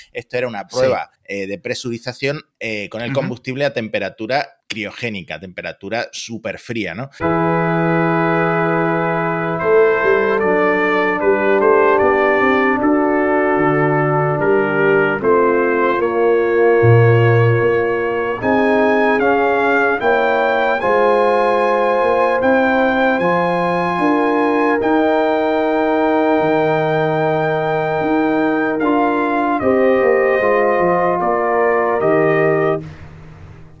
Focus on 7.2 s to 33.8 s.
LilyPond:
<<
  \new Staff \with { instrumentName = "trumpet" } { \time 4/4 \tempo 4 = 75 b'2. c''4 | d''4 b'8 c''8 d''4 a'4~ | a'4 ais'4 c''4 cis''4~ | cis''2 gis''4 f''4 |
g''4 gis''2 g''4 | gis''2 g''2~ | g''2. f''4 | dis''2 d''4 dis''4 | }
  \new Staff \with { instrumentName = "horn" } { \time 4/4 gis'2. a'4~ | a'4 g'2 fis'4~ | fis'4 g'4 f'2~ | f'2 gis'2 |
cis''4 c''2.~ | c''4 ais'2.~ | ais'1 | c''2 ais'2 | }
  \new Staff \with { instrumentName = "trombone" } { \time 4/4 e'1 | d'1~ | d'2 c'4 ais4~ | ais2 dis'4 cis'4 |
e'4 f'2 e'4 | f'2 dis'2~ | dis'2. f'4 | g'4 f'2 g'4 | }
  \new Staff \with { instrumentName = "tuba" } { \time 4/4 e2. a8 g8 | fis4 g8 a8 b8 c'8 d'4 | d4 g4 a4 ais4 | ais,4 ais4 c'4 cis'4 |
ais4 gis4. ais8 c'4 | f4 d'4 dis'2 | dis2 dis'4 d'4 | c'8 ais8 gis8 f8 ais4 dis4 | }
>>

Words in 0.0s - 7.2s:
Esto era una prueba de presurización con el combustible a temperatura criogénica, temperatura súper fría, ¿no?